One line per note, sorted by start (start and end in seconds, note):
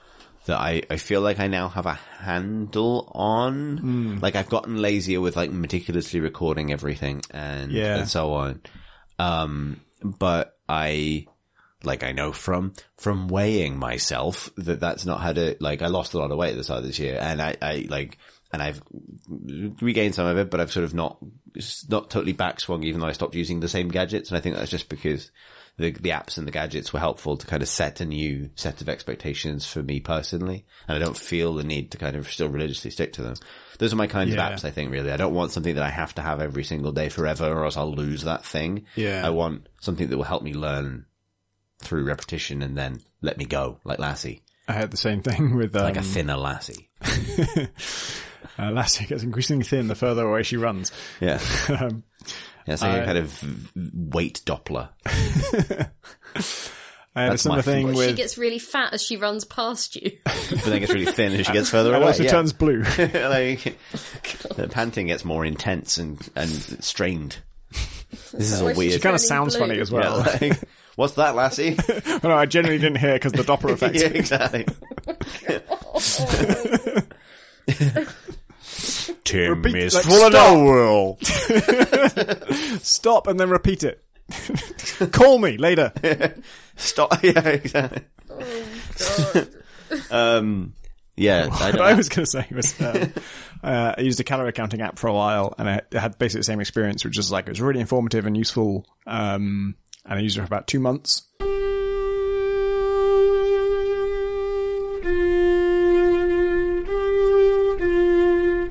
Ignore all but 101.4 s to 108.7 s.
101.40 105.02 G4
105.03 106.85 F4
106.86 107.77 G4
107.79 108.70 F4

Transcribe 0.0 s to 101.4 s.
that I, I feel like I now have a handle on. Like I've gotten lazier with like meticulously recording everything and, Yeah. and so on. Um, but I, like I know from, from weighing myself that that's not how to, like I lost a lot of weight at the start of this year and I, I like, and I've regained some of it, but I've sort of not, not totally backswung even though I stopped using the same gadgets. And I think that's just because the, the apps and the gadgets were helpful to kind of set a new set of expectations for me personally. And I don't feel the need to kind of still religiously stick to them. Those are my kinds Yeah. of apps, I think, really. I don't want something that I have to have every single day forever or else I'll lose that thing. Yeah. I want something that will help me learn through repetition and then let me go, like Lassie. I had the same thing with um, Like a thinner Lassie. uh, Lassie gets increasingly thin the further away she runs. Yeah. Um, Yeah, it's like a I- kind of weight Doppler. I had a That's similar my thing She gets really fat as she runs past you. But then it gets really thin as she gets further It away. also yeah. turns blue. like, the panting gets more intense and, and strained. This is a weird... is she kind of sounds blue. funny as Yeah, well. like, what's that, Lassie? no, I generally didn't hear because the Doppler effect. yeah, exactly. Tim Repeat, is like, full of stop. Stop and then repeat it. Call me later. Stop. Yeah, exactly. Oh, Um, yeah, I what don't I was going to say was, uh, uh, I used a calorie counting app for a while and I had basically the same experience, which is like, it was really informative and useful. Um, and I used it for about two months.